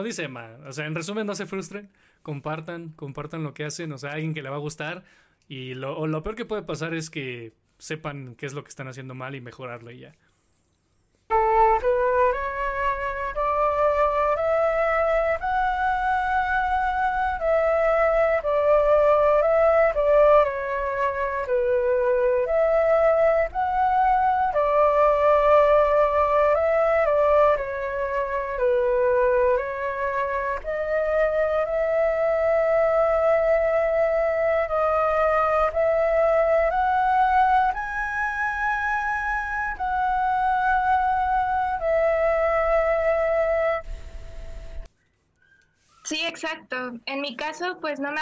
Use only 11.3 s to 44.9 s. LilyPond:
\new Staff \with { instrumentName = "flute" } { \time 4/4 \tempo 4 = 59 a'8 b'8 cis''4 d''4 e''4 | fis''2 e''4 d''4 | e''8 d''8 cis''4 b'4 e''4 | fis''4 d''2 e''8 d''8 |
cis''4 b'4 cis''4 dis''4 | e''2. dis''4 | e''4 fis''4 gis''2 | fis''2 e''2 | }